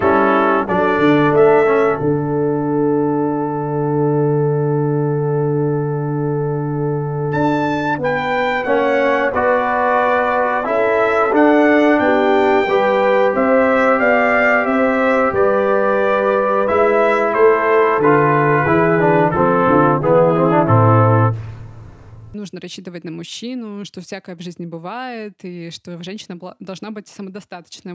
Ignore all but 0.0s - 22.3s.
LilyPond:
<<
  \new Staff \with { instrumentName = "trumpet" } { \time 4/4 \tempo 4 = 90 a'4 d''4 e''4 fis''4~ | fis''1~ | fis''2. a''4 | g''4 fis''4 d''2 |
e''4 fis''4 g''2 | e''4 f''4 e''4 d''4~ | d''4 e''4 c''4 b'4~ | b'4 a'4 gis'4 a'4 | }
  \new Staff \with { instrumentName = "horn" } { \time 4/4 e'4 a'2.~ | a'1~ | a'1 | b'4 cis''4 b'2 |
a'2 g'4 b'4 | c''4 d''4 c''4 b'4~ | b'2 a'2 | gis'4 a'8 f'8 e'2 | }
  \new Staff \with { instrumentName = "trombone" } { \time 4/4 cis'4 d'4. cis'8 d'4~ | d'1~ | d'1~ | d'4 cis'4 fis'2 |
e'4 d'2 g'4~ | g'1~ | g'4 e'2 f'4 | e'8 d'8 c'4 b8 c'16 d'16 c'4 | }
  \new Staff \with { instrumentName = "tuba" } { \time 4/4 g4 fis8 d8 a4 d4~ | d1~ | d2. d'4 | b4 ais4 b2 |
cis'4 d'4 b4 g4 | c'4 b4 c'4 g4~ | g4 gis4 a4 d4 | e4 f8 d8 e4 a,4 | }
>>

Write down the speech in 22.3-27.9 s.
нужно рассчитывать на мужчину, что всякое в жизни бывает, и что женщина должна быть самодостаточной.